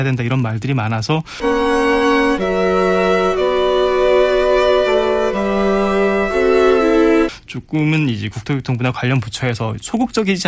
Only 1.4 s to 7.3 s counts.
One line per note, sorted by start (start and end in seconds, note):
1.40 2.37 A#3
1.40 2.39 C#4
1.40 2.37 C#5
1.40 2.39 F#5
2.37 3.35 F#3
2.37 5.34 F#4
2.37 3.35 A#4
2.37 3.36 E5
3.36 4.84 B3
3.36 6.31 B4
3.36 5.32 D5
4.85 5.32 A3
5.32 6.30 G3
5.32 6.30 G4
5.32 7.29 E5
6.30 7.29 C4
6.30 6.79 F#4
6.30 7.29 A4
6.81 7.29 E4